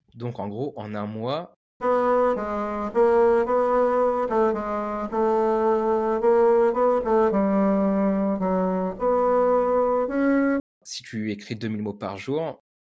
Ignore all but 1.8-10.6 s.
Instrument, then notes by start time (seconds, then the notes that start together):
bassoon
1.80 B3
2.35 G#3
2.93 A#3
3.45 B3
4.29 A3
4.53 G#3
5.11 A3
6.21 A#3
6.73 B3
7.04 A3
7.31 G3
8.39 F#3
8.98 B3
10.07 C#4